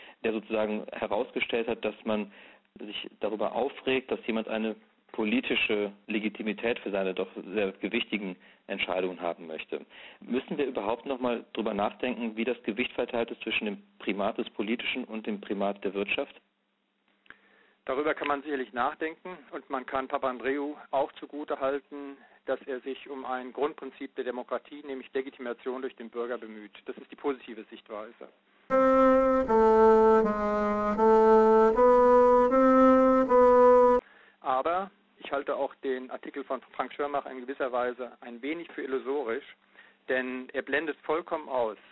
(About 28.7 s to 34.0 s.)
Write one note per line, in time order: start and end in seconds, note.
28.70 29.44 C4
29.48 30.23 A3
30.23 30.96 G#3
30.96 31.72 A3
31.74 32.49 B3
32.49 33.25 C4
33.28 33.99 B3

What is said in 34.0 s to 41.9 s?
Aber ich halte auch den Artikel von Frank Schirmach in gewisser Weise ein wenig für illusorisch, denn er blendet vollkommen aus,